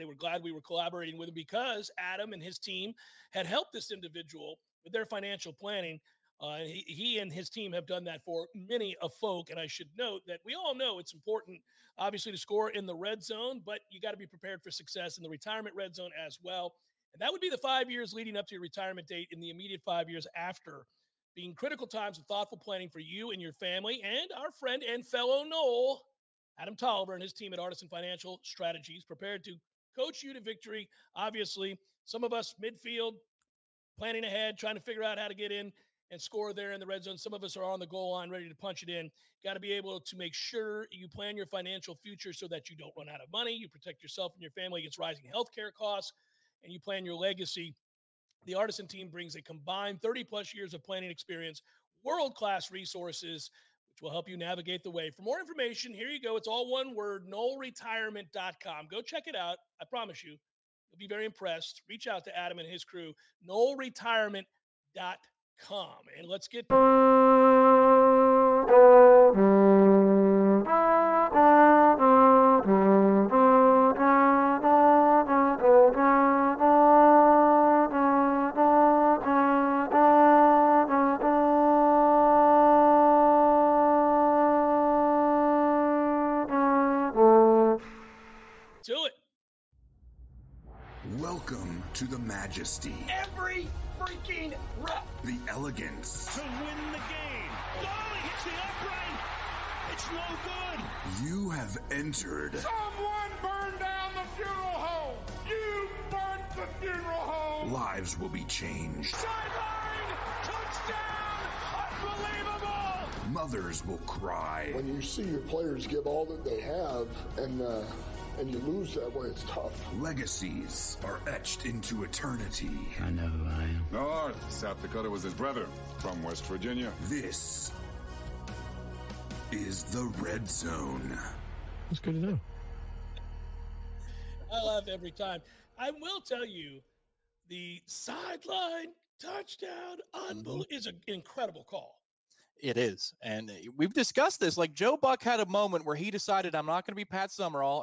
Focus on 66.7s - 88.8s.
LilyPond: \new Staff \with { instrumentName = "trombone" } { \time 4/4 \tempo 4 = 91 c'2. b4 | g2 e'4 d'4 | c'4 g4 c'4 cis'4 | d'4 cis'8 b8 cis'4 d'4~ |
d'4 cis'4 d'4 cis'4 | d'4. cis'8 d'2~ | d'1~ | d'2 cis'4 a4 | }